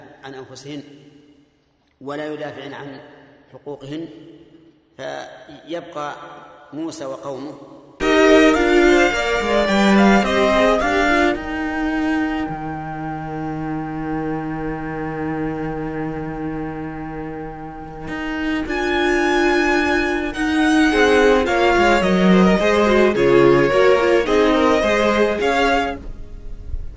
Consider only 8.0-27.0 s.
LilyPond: <<
  \new Staff \with { instrumentName = "violin" } { \time 4/4 \tempo 4 = 107 dis''4 f''2 g''8 f''8 | dis''4 f''4 g''2~ | g''1~ | g''1~ |
g''2. gis''4~ | gis''2 fis''2 | f''4 dis''2 cis''4~ | cis''4 dis''2 f''4 | }
  \new Staff \with { instrumentName = "violin" } { \time 4/4 ais'4. c''8 d''2 | c''4 ais'2.~ | ais'1~ | ais'1~ |
ais'1~ | ais'2. gis'4 | cis''4. c''16 ais'16 c''4 gis'4 | ais'4 gis'8 ais'8 c''4 cis''4 | }
  \new Staff \with { instrumentName = "viola" } { \time 4/4 g'4 f'4 ais'4 b'4 | g'8 gis'8 g'8 f'8 dis'2~ | dis'1~ | dis'1~ |
dis'2. f'4~ | f'2 dis'2 | f'4 ais'4 gis'8 fis'8 f'4 | fis'8 f'8 dis'4 gis'2 | }
  \new Staff \with { instrumentName = "cello" } { \time 4/4 dis'4 d'4 ais8 gis8 g4 | c'4 d'4 dis'2 | dis1~ | dis1~ |
dis2 dis'4 d'4~ | d'2 dis'4 c'4 | ais8 gis8 fis4 gis4 cis4 | ais4 c'4 gis4 cis'4 | }
>>